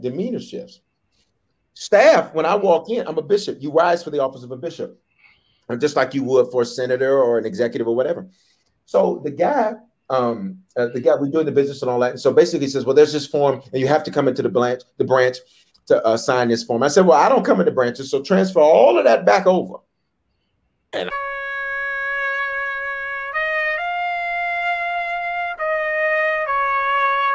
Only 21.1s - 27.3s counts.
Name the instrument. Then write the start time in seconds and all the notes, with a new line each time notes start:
trumpet
21.10 C#5
23.33 D#5
23.77 F5
25.58 D#5
26.46 C#5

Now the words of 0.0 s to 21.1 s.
demeanor shifts. Staff, when I walk in, I'm a bishop. You rise for the office of a bishop, or just like you would for a senator or an executive or whatever. So the guy, um, uh, the guy, we're doing the business and all that. And so basically, he says, "Well, there's this form, and you have to come into the branch, the branch, to uh, sign this form." I said, "Well, I don't come into branches, so transfer all of that back over." And